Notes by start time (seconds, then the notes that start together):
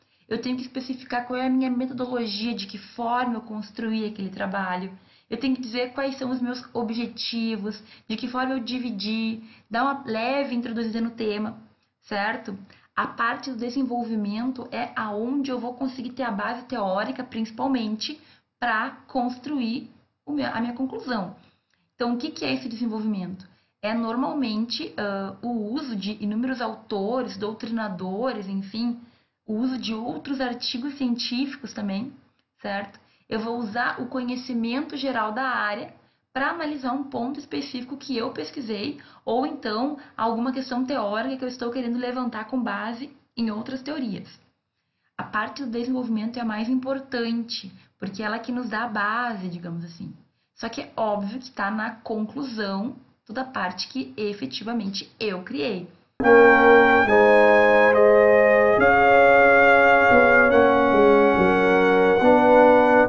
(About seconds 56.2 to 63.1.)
56.20 A#3 C#4 A#4 G5
57.04 G#3 D#4 C5 G#5
57.93 G#4 D#5
58.77 C#4 C#5 F5
60.10 B3
60.48 A#3 C#4 F#5
60.92 G#3
61.37 F#3 A#4
62.20 B3 D4 B4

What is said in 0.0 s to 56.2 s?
Eu tenho que especificar qual é a minha metodologia, de que forma eu construí aquele trabalho. Eu tenho que dizer quais são os meus objetivos, de que forma eu dividi, dar uma leve introduzida no tema, certo? A parte do desenvolvimento é aonde eu vou conseguir ter a base teórica, principalmente, para construir a minha conclusão. Então, o que é esse desenvolvimento? É normalmente uh, o uso de inúmeros autores, doutrinadores, enfim, o uso de outros artigos científicos também, certo? eu vou usar o conhecimento geral da área para analisar um ponto específico que eu pesquisei, ou então alguma questão teórica que eu estou querendo levantar com base em outras teorias. A parte do desenvolvimento é a mais importante, porque ela é que nos dá a base, digamos assim. Só que é óbvio que está na conclusão toda a parte que efetivamente eu criei.